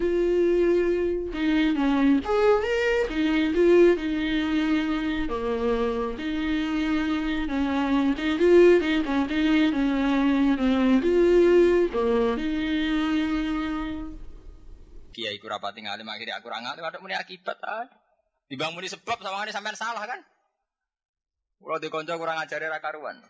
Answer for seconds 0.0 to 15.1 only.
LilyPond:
\new Staff \with { instrumentName = "viola" } { \time 4/4 \tempo 4 = 136 f'2. dis'4 | cis'4 gis'4 ais'4 dis'4 | f'4 dis'2. | ais2 dis'2~ |
dis'4 cis'4. dis'8 f'4 | dis'8 cis'8 dis'4 cis'2 | c'4 f'2 ais4 | dis'1 | }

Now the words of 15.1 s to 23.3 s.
kiai ku rapati ngalim akhirnya aku ra ngalim ada muni akibat. Timbang muni sebab sama ini sampean salah kan? Kalau di konco kurang ajari ra karuan,